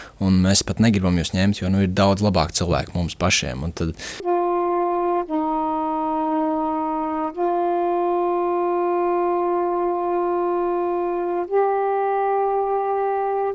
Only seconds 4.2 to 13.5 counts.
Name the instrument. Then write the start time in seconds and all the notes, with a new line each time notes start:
saxophone
4.20 F4
5.25 D#4
7.32 F4
11.47 G4